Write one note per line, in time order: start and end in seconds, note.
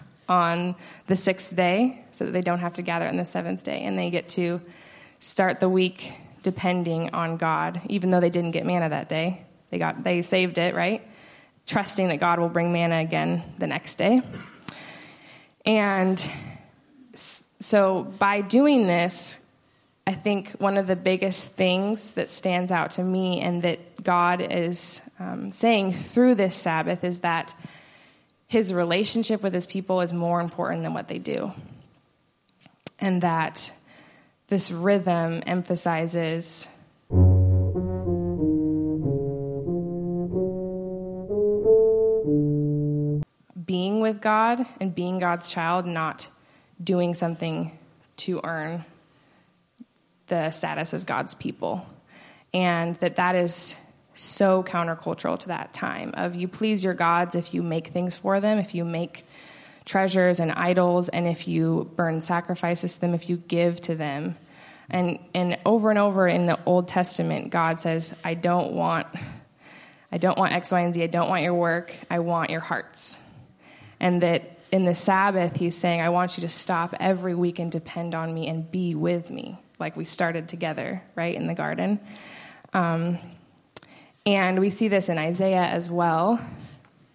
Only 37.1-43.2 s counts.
37.10 37.74 F#2
37.74 38.05 F#3
38.05 38.37 F3
38.37 39.02 D#3
39.04 39.66 C#3
39.66 40.30 F3
40.33 41.28 F#3
41.28 41.61 G#3
41.63 42.24 A3
42.24 43.21 D3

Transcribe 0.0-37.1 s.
on the sixth day so that they don't have to gather on the seventh day and they get to start the week depending on God even though they didn't get manna that day. They got they saved it right? Trusting that God will bring manna again the next day. And so by doing this I think one of the biggest things that stands out to me and that God is um, saying through this Sabbath is that his relationship with his people is more important than what they do. And that this rhythm emphasizes